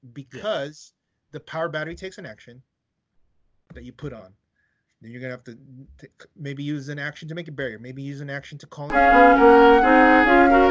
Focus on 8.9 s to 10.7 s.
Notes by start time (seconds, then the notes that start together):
8.90 C#4 G#4 F5
9.11 B3
9.36 A#3 A#4 F#5
9.82 C4 D#4 G#4
10.24 C#4 F4 F5
10.50 F#4 A#4